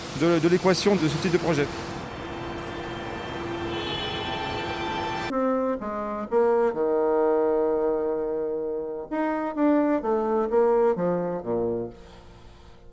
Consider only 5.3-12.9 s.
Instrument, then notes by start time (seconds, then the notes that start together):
bassoon
5.30 C4
5.80 G#3
6.30 A#3
6.73 D#3
9.10 D#4
9.55 D4
10.02 A3
10.49 A#3
10.95 F3
11.43 A#2